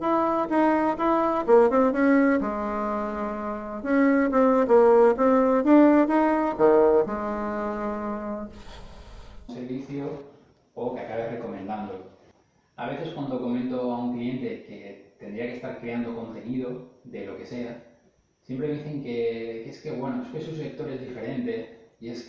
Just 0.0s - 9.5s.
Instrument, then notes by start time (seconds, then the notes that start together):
bassoon
0.00 E4
0.49 D#4
0.97 E4
1.46 A#3
1.70 C4
1.92 C#4
2.40 G#3
3.82 C#4
4.31 C4
4.67 A#3
5.16 C4
5.64 D4
6.07 D#4
6.57 D#3
7.06 G#3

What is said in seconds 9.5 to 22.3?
servicio o que acabes recomendándolo. A veces cuando comento a un cliente que tendría que estar creando contenido de lo que sea, siempre me dicen que, es que, bueno, es que su sector es diferente y es